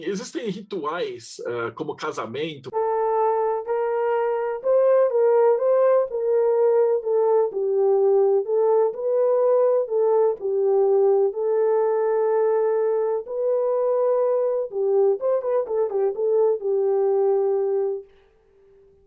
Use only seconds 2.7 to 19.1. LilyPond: \new Staff \with { instrumentName = "horn" } { \time 4/4 \tempo 4 = 125 a'2 ais'2 | c''4 ais'4 c''4 ais'4~ | ais'4 a'4 g'2 | a'4 b'2 a'4 |
g'2 a'2~ | a'2 b'2~ | b'4 g'4 c''8 b'8 a'8 g'8 | a'4 g'2. | }